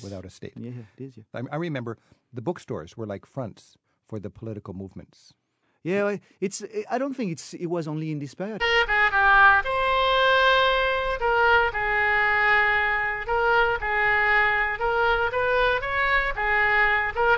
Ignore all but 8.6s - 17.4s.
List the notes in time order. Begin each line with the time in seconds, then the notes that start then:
8.60 A#4
8.87 G#4
9.11 G4
9.64 C5
11.20 A#4
11.72 G#4
13.26 A#4
13.81 G#4
14.79 A#4
15.31 B4
15.81 C#5
16.35 G#4
17.15 A#4